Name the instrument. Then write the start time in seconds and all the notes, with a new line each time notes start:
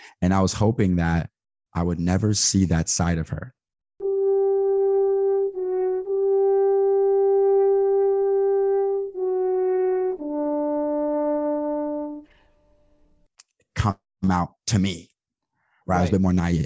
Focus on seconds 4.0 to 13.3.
horn
4.00 G4
5.53 F#4
6.05 G4
9.13 F#4
10.18 D4